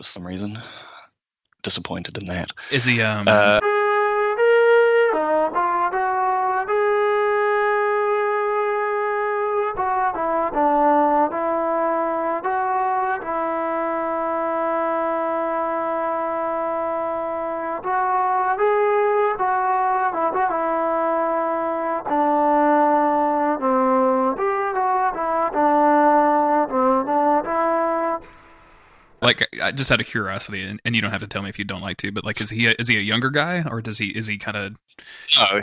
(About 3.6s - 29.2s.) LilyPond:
\new Staff \with { instrumentName = "trombone" } { \time 4/4 \tempo 4 = 78 gis'4 ais'4 dis'8 f'8 fis'4 | gis'1 | fis'8 e'8 d'4 e'4. fis'8~ | fis'8 e'2.~ e'8~ |
e'2~ e'8 fis'4 gis'8~ | gis'8 fis'4 e'16 fis'16 e'2 | d'2 c'4 g'8 fis'8 | e'8 d'4. c'8 d'8 e'4 | }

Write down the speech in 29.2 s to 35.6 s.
like I just out of curiosity, and, and, you don't have to tell me if you don't like to, but like is he a, is he a younger guy or does he is he kind of? No,